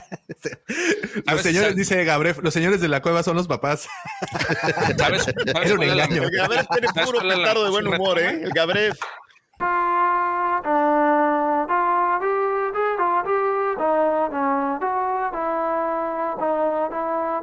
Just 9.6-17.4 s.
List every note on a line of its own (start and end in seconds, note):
9.60 10.63 F4
10.64 11.68 D4
11.68 12.20 F4
12.21 12.73 G4
12.74 12.98 G#4
12.98 13.24 F4
13.25 13.77 G4
13.78 14.30 D#4
14.30 14.81 C#4
14.81 15.32 F#4
15.32 16.37 E4
16.39 16.90 D#4
16.90 17.42 E4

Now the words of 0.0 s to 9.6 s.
Los ¿Sabes- señores, dice Gabref, los señores de la cueva son los papás. ¿Sabes, sabes Era un es la- engaño. El Gabref tiene ¿Sabes puro petardo de buen humor? ¿eh? El Gabref.